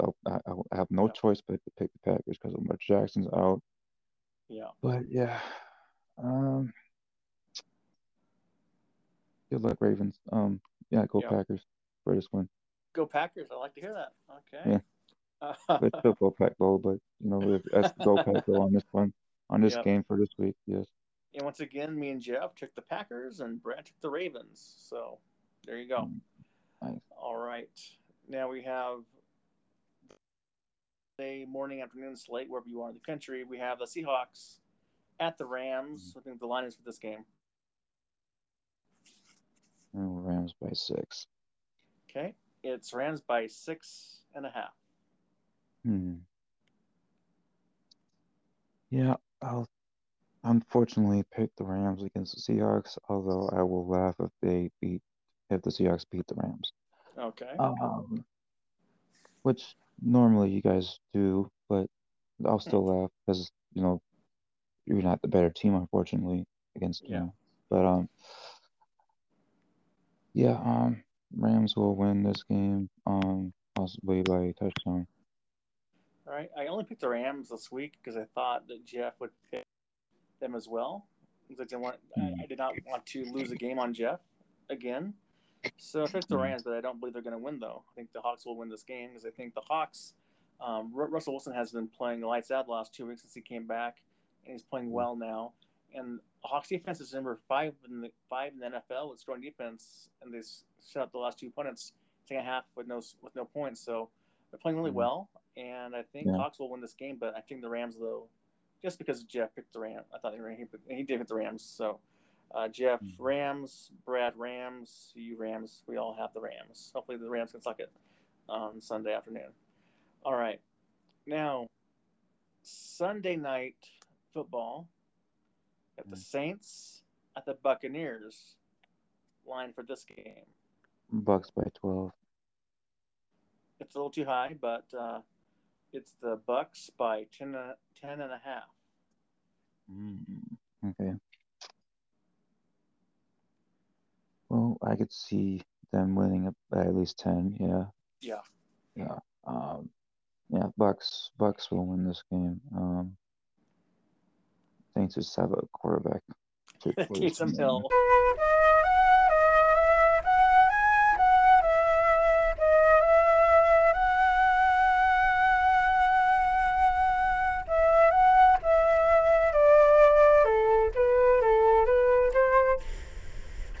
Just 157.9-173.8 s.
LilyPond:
\new Staff \with { instrumentName = "flute" } { \time 4/4 \tempo 4 = 129 b'4 dis''4 fis''4 dis''4 | e''4 fis''4 gis''4 fis''4 | e''2 dis''4 e''4~ | e''4 fis''2.~ |
fis''1~ | fis''4 e''4 fis''4 e''4~ | e''4 d''2 a'4 | b'4 a'4 b'4 c''4 | }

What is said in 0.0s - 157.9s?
I'll, I, I have no Yeah. choice but to pick the Packers because Lamar Jackson's out. Yeah. But yeah, um, good luck, Ravens. Um, yeah, go Yeah. Packers for this one. Go Packers. I like to hear that. Okay. Yeah. Let's go Pack Bowl, but you know, let's go Pack Bowl on this one, on this Yep. game for this week. Yes. And once again, me and Jeff took the Packers, and Brad took the Ravens. So there you go. Mm, nice. All right. Now we have the morning, afternoon slate, wherever you are in the country. We have the Seahawks at the Rams. Mm. I think the line is for this game. Mm, Rams by six. Okay. It's Rams by six and a half. Hmm. Yeah, I'll unfortunately pick the Rams against the Seahawks, although I will laugh if they beat if the Seahawks beat the Rams. Okay. Um, which normally you guys do, but I'll still laugh because you know you're not the better team, unfortunately, against Yeah. you. But um, yeah, um, Rams will win this game, um, possibly by a touchdown. All right. I only picked the Rams this week because I thought that Jeff would pick them as well. Because I didn't want, I, I did not want to lose a game on Jeff again. So I picked the Hmm. Rams, but I don't believe they're going to win though. I think the Hawks will win this game because I think the Hawks. Um, Ru- Russell Wilson has been playing lights out the last two weeks since he came back, and he's playing well now. And the Hawks defense is number five in the five in the NFL with strong defense, and they shut out the last two opponents second half with no with no points. So they're playing really Mhm. well, and I think Yeah. Hawks will win this game. But I think the Rams though, just because Jeff picked the Rams, I thought he, he, he did pick the Rams. So uh, Jeff Mhm. Rams, Brad Rams, you Rams, we all have the Rams. Hopefully the Rams can suck it on Sunday afternoon. All right, now Sunday night football at the Mhm. Saints at the Buccaneers. Line for this game. Bucks by twelve. It's a little too high, but uh, it's the Bucks by 10, and- 10 and a half. Mm, okay. Well, I could see them winning by at least ten. Yeah. Yeah. Yeah. Um. Yeah. Bucks. Bucks will win this game. Um. Saints just have a quarterback. Taysom Hill.